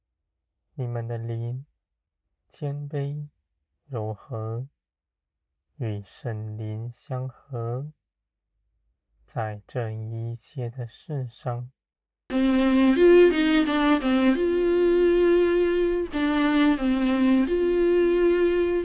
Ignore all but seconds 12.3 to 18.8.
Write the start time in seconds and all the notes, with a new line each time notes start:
12.30 C4
12.96 F4
13.30 D#4
13.65 D4
14.00 C4
14.35 F4
16.13 D4
16.77 C4
17.47 F4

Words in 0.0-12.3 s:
你们的灵谦卑柔和，与圣灵相合，在这一切的事上，